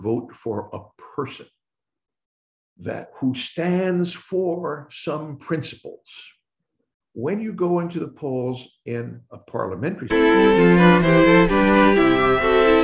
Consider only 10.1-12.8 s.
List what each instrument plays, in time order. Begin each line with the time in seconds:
10.10 cello A3, viola C4, violin E4 A4
10.33 cello G3
10.56 cello F3, violin F4
10.77 viola D4, violin B4
11.00 cello E3, viola E4, violin G4 C5
11.25 cello F3, violin A4
11.48 cello G3, viola D4, violin G4 B4
11.95 cello C3, viola E4, violin E5
12.20 viola G4
12.38 cello C4, viola F#4, violin A4
12.65 viola E4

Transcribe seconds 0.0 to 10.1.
vote for a person that who stands for some principles. When you go into the polls in a parliamentary